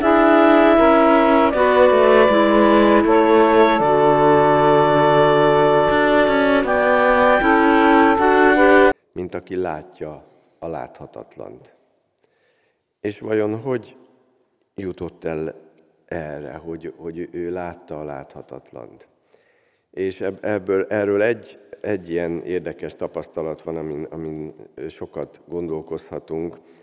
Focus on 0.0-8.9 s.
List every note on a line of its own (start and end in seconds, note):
0.00 0.77 D4
0.00 1.53 E4
0.00 0.76 G#4
0.00 1.50 E5
0.76 1.53 C#4
0.76 1.52 A#4
1.50 1.90 B3
1.50 2.29 F#4
1.50 3.02 D5
1.56 3.03 B4
1.90 2.28 A3
2.28 3.04 G#3
2.28 3.80 E4
3.03 3.80 A3
3.03 6.64 A4
3.03 3.79 C#5
3.79 5.88 D3
3.79 7.40 F#4
3.79 6.64 D5
5.89 6.27 D4
6.27 6.64 C#4
6.64 7.40 B3
6.64 7.41 D5
6.64 8.17 G5
7.40 8.17 C#4
7.40 8.16 E4
7.40 8.54 A4
8.17 8.92 D4
8.17 8.55 F#4
8.17 8.92 F#5
8.54 8.92 G4
8.54 8.92 B4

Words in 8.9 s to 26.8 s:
mint aki látja a láthatatlant. És vajon hogy jutott el erre, hogy, hogy ő látta a láthatatlant? És ebből, erről egy, egy ilyen érdekes tapasztalat van, amin, amin sokat gondolkozhatunk,